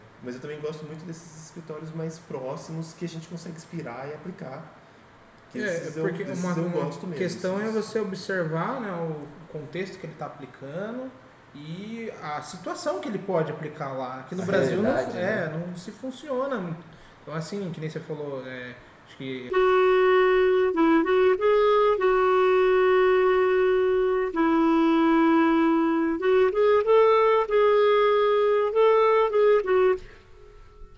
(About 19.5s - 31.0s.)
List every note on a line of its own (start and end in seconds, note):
19.50 20.73 F#4
20.73 21.03 E4
21.03 21.35 F#4
21.38 21.97 G#4
21.97 24.32 F#4
24.33 26.19 E4
26.19 26.50 F#4
26.51 26.83 G#4
26.84 27.46 A4
27.48 28.72 G#4
28.72 29.30 A4
29.30 29.61 G#4
29.63 29.95 F#4